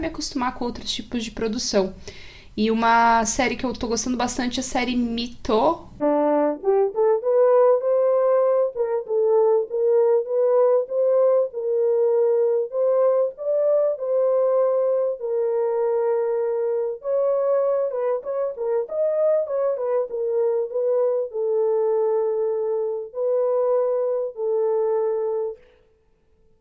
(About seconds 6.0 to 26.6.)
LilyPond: \new Staff \with { instrumentName = "horn" } { \time 4/4 \tempo 4 = 98 d'4 g'8 a'8 b'4 c''4~ | c''8 ais'8 a'4 ais'4 b'4 | c''4 ais'2 c''4 | d''4 c''2 ais'4~ |
ais'2 cis''4. b'8 | cis''8 ais'8 dis''4 cis''8 b'8 ais'4 | b'4 a'2. | b'2 a'2 | }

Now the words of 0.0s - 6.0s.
me acostumar com outros tipos de produção. E uma série que eu estou gostando bastante é a série Mito,